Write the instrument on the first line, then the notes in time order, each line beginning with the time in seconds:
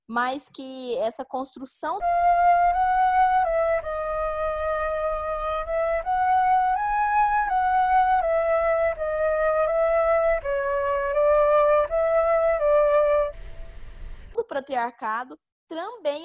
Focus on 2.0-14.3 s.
flute
2.00 F5
2.73 F#5
3.44 E5
3.82 D#5
5.65 E5
6.03 F#5
6.75 G#5
7.48 F#5
8.21 E5
8.96 D#5
9.66 E5
10.42 C#5
11.13 D5
11.89 E5
12.59 D5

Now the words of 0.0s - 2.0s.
mas que essa construção